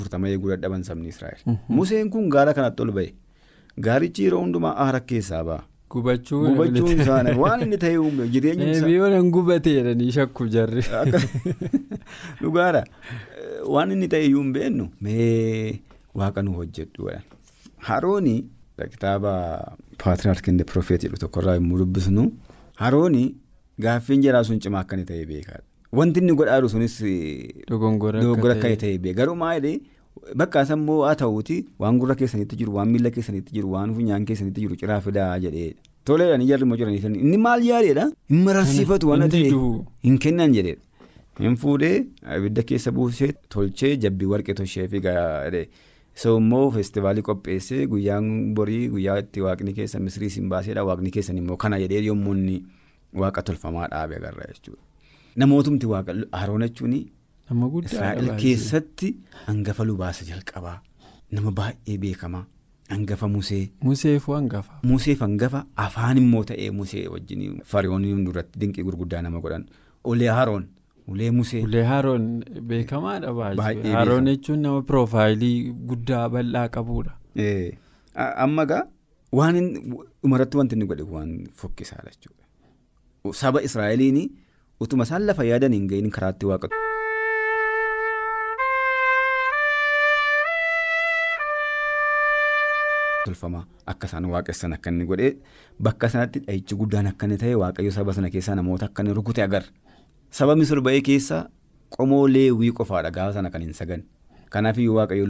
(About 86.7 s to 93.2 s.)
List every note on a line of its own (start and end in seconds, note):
86.70 88.57 A4
88.57 89.51 C5
89.51 90.44 D5
90.44 91.37 E5
91.38 93.25 D5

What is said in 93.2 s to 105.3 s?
tolfamaa akka isaan waaqessan akka inni godhee bakka sanatti dhahichi guddaan akka inni ta'e waaqayyo saba sana keessaa namoota akka inni rukute agarra. Saba Misir ba'ee keessaa qomoo leewwii qofaadha gaafa sana kan hin sagan. Kanaafiyyuu waaqayyo